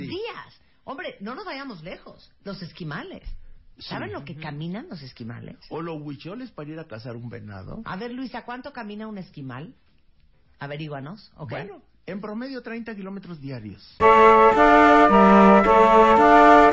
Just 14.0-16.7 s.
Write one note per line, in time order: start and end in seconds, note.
14.00 14.51 A3
14.00 15.08 A4
14.00 14.54 C#5
14.00 14.55 E5
14.55 15.09 D4
14.55 15.63 D5
14.55 15.10 F5
15.08 15.64 G3
15.08 15.62 A#4
15.08 16.17 E5
15.63 16.16 A3
15.63 16.72 A4
15.63 16.18 C#5
16.16 16.71 D4
16.16 16.72 D5
16.16 16.71 F5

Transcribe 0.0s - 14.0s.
Días. Hombre, no nos vayamos lejos. Los esquimales. ¿Saben Sí. lo que caminan los esquimales? O los huicholes para ir a cazar un venado. A ver, Luisa, ¿cuánto camina un esquimal? Averíguanos, ¿ok? Bueno, en promedio 30 kilómetros diarios.